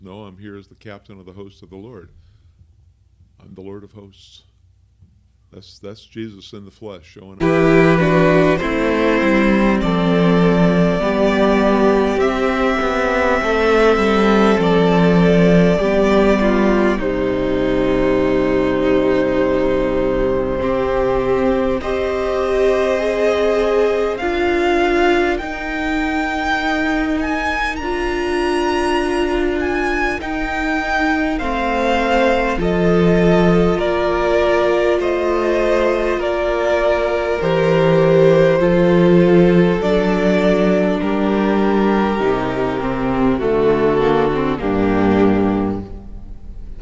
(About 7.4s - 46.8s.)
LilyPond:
<<
  \new Staff \with { instrumentName = "violin" } { \time 4/4 \tempo 4 = 50 b'4 c''4 d''2 | e''2 d''2 | c''1 | dis''2 f''4 g''4~ |
g''8 gis''8 ais''4. gis''8 g''4 | f''4 dis''4 d''4 dis''4 | d''4 c''2 d''4 | ais'2 a'4 g'4 | }
  \new Staff \with { instrumentName = "violin" } { \time 4/4 g'8 fis'8 e'4 a'4 g'4~ | g'4 a'2 g'8 f'8 | dis'2. g'4 | c''2 ais'2~ |
ais'1 | c''4 a'4 ais'4 c''4 | ais'2 a'2 | g'2 fis'4 d'4 | }
  \new Staff \with { instrumentName = "viola" } { \time 4/4 e'8 d'8 c'2 b4 | c'2. b4 | g2. c'4 | g'4 gis'4 f'4 dis'4~ |
dis'4 f'2 dis'4 | c'4 f'2.~ | f'4 g'4 f'4 d'4~ | d'4 dis'8 c'8 a8 ais16 c'16 ais4 | }
  \new Staff \with { instrumentName = "cello" } { \time 4/4 e4 a8 g8 f4 g4 | c'8 b8 a8 g8 f4 g4 | c1 | c'2 d'4 dis'4~ |
dis'4 d'2 dis'4 | a4 f4 ais4 a4 | ais4 e4 f4 fis4 | g4 c4 d4 g,4 | }
>>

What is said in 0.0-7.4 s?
No, I'm here as the captain of the host of the Lord. I'm the Lord of hosts. That's, that's Jesus in the flesh showing